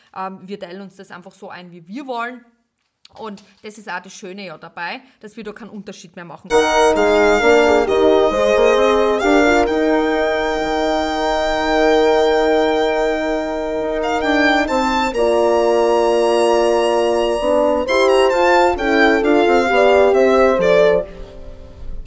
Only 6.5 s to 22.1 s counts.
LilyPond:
<<
  \new Staff \with { instrumentName = "violin" } { \time 4/4 \tempo 4 = 132 fis''4 f''2 dis''4~ | dis''2 f''4 g''4~ | g''1~ | g''1~ |
g''8 f''8 g''4 a''4 ais''4~ | ais''1~ | ais''4 c'''8 ais''8 a''4 g''4 | f''2 e''4 d''4 | }
  \new Staff \with { instrumentName = "horn" } { \time 4/4 ais'4 gis'4 ais'8 gis'8 g'4 | c''2 ais'2~ | ais'1~ | ais'1~ |
ais'2 c''4 d''4~ | d''1~ | d''4 c''2 a'4~ | a'4 d''4 c''2 | }
  \new Staff \with { instrumentName = "horn" } { \time 4/4 dis'2 d'4 dis'4 | gis'2 g'8 f'8 dis'4~ | dis'1~ | dis'1~ |
dis'2. f'4~ | f'1 | d'4 g'4 f'4 e'4 | f'4 g'2 a'4 | }
  \new Staff \with { instrumentName = "bassoon" } { \time 4/4 dis4 gis4 ais4 dis4 | gis8 ais8 c'4 d'4 dis'4~ | dis'4 dis2.~ | dis1 |
dis'4 d'4 c'4 ais4~ | ais1 | b4 e'4 f'4 cis'4 | d'8 c'8 b4 c'4 f4 | }
>>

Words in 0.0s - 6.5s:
Ähm, wir teilen uns das einfach so ein, wie wir wollen. Und das ist auch das Schöne ja dabei, dass wir da keinen Unterschied mehr machen